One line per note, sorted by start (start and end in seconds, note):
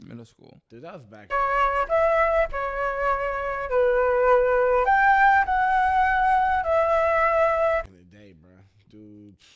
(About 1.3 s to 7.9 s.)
1.30 1.86 C#5
1.88 2.47 E5
2.52 3.70 C#5
3.70 4.85 B4
4.85 5.44 G5
5.45 6.63 F#5
6.63 7.82 E5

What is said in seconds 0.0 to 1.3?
in middle school. Dude, that was back